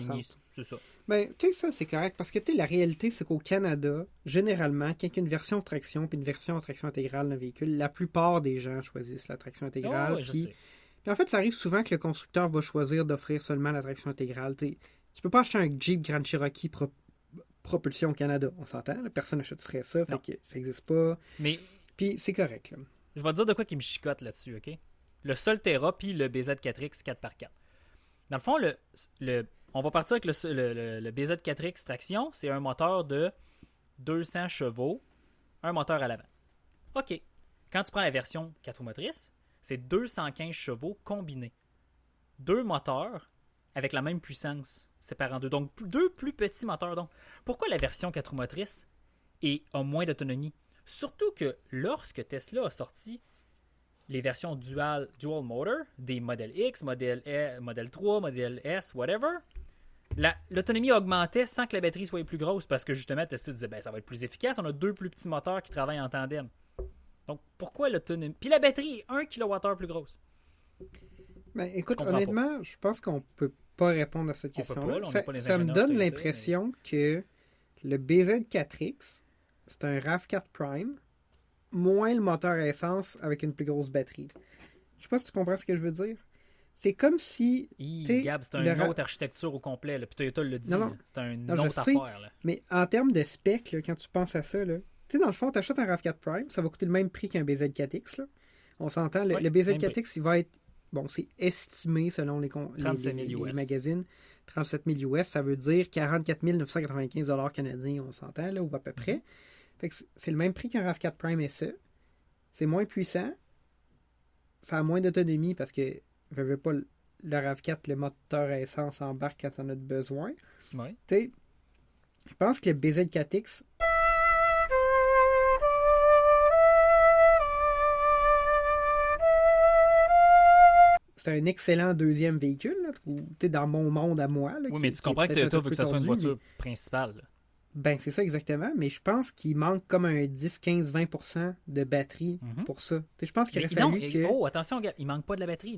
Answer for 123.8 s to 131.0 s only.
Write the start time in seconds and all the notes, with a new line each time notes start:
123.80 E5
124.69 C5
125.60 D5
126.50 E5
127.39 D5
129.18 E5
130.07 F5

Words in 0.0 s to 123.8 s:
la lignée. C'est ça. Ben, tu sais, ça, c'est correct, parce que, tu sais, la réalité, c'est qu'au Canada, généralement, quand il y a une version traction puis une version traction intégrale d'un véhicule, la plupart des gens choisissent la traction intégrale. Ouais, je puis- en fait, ça arrive souvent que le constructeur va choisir d'offrir seulement la traction intégrale. T'sais, tu peux pas acheter un Jeep Grand Cherokee pro- propulsion au Canada, on s'entend. Personne n'achèterait ça, fait que ça existe pas. Mais Puis c'est correct. Là. Je vais te dire de quoi qui me chicote là-dessus, OK? Le Solterra puis le BZ4X 4x4. Dans le fond, on va partir avec le, le, le- le BZ4X traction. C'est un moteur de 200 chevaux, un moteur à l'avant. OK. Quand tu prends la version 4 roues motrices, c'est 215 chevaux combinés. Deux moteurs avec la même puissance, séparés en deux. Donc, deux plus petits moteurs. Donc, pourquoi la version 4 roues motrices a moins d'autonomie? Surtout que lorsque Tesla a sorti les versions dual, dual motor des modèles X, modèle, E- modèle 3, modèle S, whatever, la- l'autonomie augmentait sans que la batterie soit plus grosse parce que justement Tesla disait ben, ça va être plus efficace, on a deux plus petits moteurs qui travaillent en tandem. Donc pourquoi l'autonomie? Puis la batterie est 1 kWh plus grosse. Ben, écoute, Je honnêtement, je pense qu'on peut pas répondre à cette question-là. ça me donne l'impression que le BZ4X, c'est un RAV4 Prime, moins le moteur à essence avec une plus grosse batterie. Je sais pas si tu comprends ce que je veux dire. C'est comme si Hi, Gab, c'est une autre architecture au complet. Là. Puis Toyota le dit. Non, non. là. C'est une Non, autre sais. affaire. Là. Mais en termes de spec, là, quand tu penses à ça, là, tu sais, dans le fond, tu achètes un RAV4 Prime, ça va coûter le même prix qu'un BZ4X. Là. On s'entend, le, Oui, le même BZ4X, il va être, bon, c'est estimé selon les, con- les, 37 les- 000 les US. magazines, 37 000 US, ça veut dire 44 995 canadiens, on s'entend, là, ou à peu près. Mhm. Que c'est- c'est le même prix qu'un RAV4 Prime SE. C'est moins puissant, ça a moins d'autonomie parce que, veux pas, le le RAV4, le moteur à essence embarque quand on a besoin Ouais. tu je pense que le BZ4X,